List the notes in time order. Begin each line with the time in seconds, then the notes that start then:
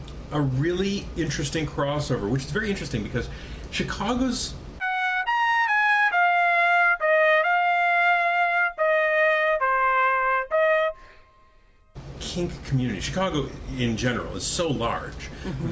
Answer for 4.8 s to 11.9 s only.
4.80 F#5
5.26 A#5
5.67 G#5
6.11 F5
7.00 D#5
7.43 F5
8.77 D#5
9.60 C5
10.50 D#5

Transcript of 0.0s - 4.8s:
a really interesting crossover, which is very interesting because Chicago's